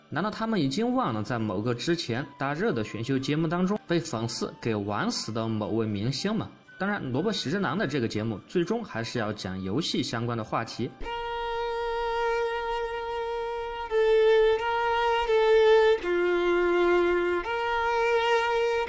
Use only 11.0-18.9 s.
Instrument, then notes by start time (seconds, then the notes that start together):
violin
11.04 A#4
13.89 A4
14.59 A#4
15.27 A4
16.03 F4
17.44 A#4